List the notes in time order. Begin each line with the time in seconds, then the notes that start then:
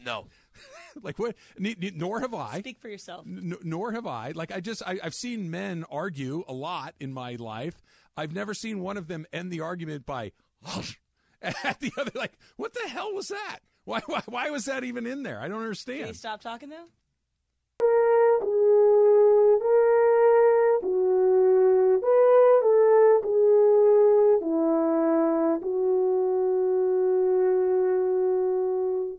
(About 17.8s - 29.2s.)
17.80 A#4
18.41 G#4
19.61 A#4
20.82 F#4
22.02 B4
22.62 A4
23.23 G#4
24.41 E4
25.62 F#4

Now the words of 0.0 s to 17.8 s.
No. like what? ne- ne- Nor have I. Speak for yourself. N- nor have I. Like I just, I, I've seen men argue a lot in my life. I've never seen one of them end the argument by at the other. Like, what the hell was that? Why, why, why was that even in there? I don't Did understand. he stop talking though?